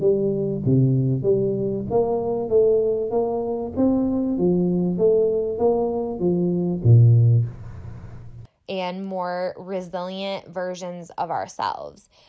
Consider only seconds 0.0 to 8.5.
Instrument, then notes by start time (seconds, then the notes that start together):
tuba
0.00 G3
0.65 C3
1.23 G3
1.90 A#3
2.49 A3
3.10 A#3
3.76 C4
4.37 F3
4.97 A3
5.58 A#3
6.19 F3
6.83 A#2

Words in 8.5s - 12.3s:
and more resilient versions of ourselves.